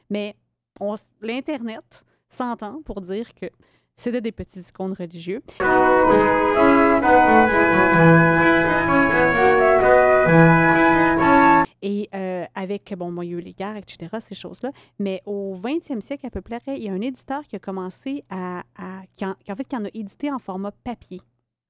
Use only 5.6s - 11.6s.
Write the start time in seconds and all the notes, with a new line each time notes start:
5.60 B3 D#4 F#4 B4
6.09 G#3 G#4
6.54 C#4 E4 E5
7.00 B3 D#4 B4 F#5
7.26 A3
7.46 G#3 E4 G#5
7.71 F#3
7.94 E3
8.41 E4
8.65 D#4
8.87 C#4 C#5
9.12 B3
9.32 A#3 F#4 F#5
9.58 E5
9.80 B3 B4 D#5
10.26 E3 E4 G#5
10.75 E4
10.94 D#4
11.17 C#4 C#5 A5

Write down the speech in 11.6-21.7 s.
Et euh, avec, bon, moi, il y a eu les guerres, etc., ces choses-là. Mais au 20e siècle, à peu près, il y a un éditeur qui a commencé à. à- qui, en, fait, qui en a édité en format papier.